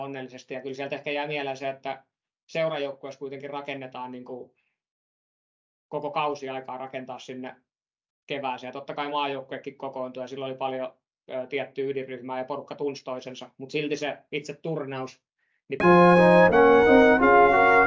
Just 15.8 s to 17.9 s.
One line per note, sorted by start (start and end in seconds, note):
15.80 16.48 F3
15.80 16.17 F4
15.80 16.53 C5
15.80 16.49 G#5
16.17 16.51 D#4
16.48 16.83 A#3
16.48 16.85 C#4
16.48 17.19 A#4
16.48 17.20 F#5
16.85 17.20 C4
16.85 17.19 D#4
17.19 17.87 C#4
17.19 17.52 F4
17.19 17.53 G#4
17.19 17.87 F5
17.52 17.86 F#4
17.52 17.87 A#4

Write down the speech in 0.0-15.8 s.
onnellisesti. Ja kyllä sieltä ehkä jää mieleen se, että seurajoukkueessa kuitenkin rakennetaan niin kuin koko kausi aikaa rakentaa sinne kevääseen. Ja totta kai maajoukkuekin kokoontui ja silloin oli paljon tiettyä ydinryhmää ja porukka tunsi toisensa, mutta silti se itse turnaus niin